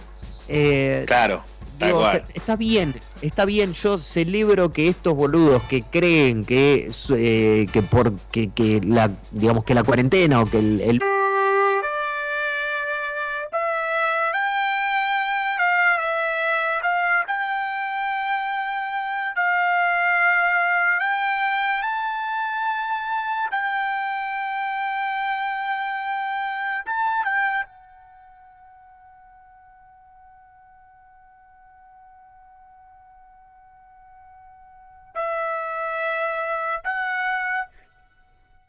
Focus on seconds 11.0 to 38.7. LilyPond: \new Staff \with { instrumentName = "trumpet" } { \time 4/4 \tempo 4 = 72 g'4 d''2 e''4 | g''4. f''8 e''4 f''8 g''8~ | g''2 f''2 | g''4 a''2 g''4~ |
g''2. a''8 g''8 | fis''1~ | fis''1~ | fis''4 e''2 fis''4 | }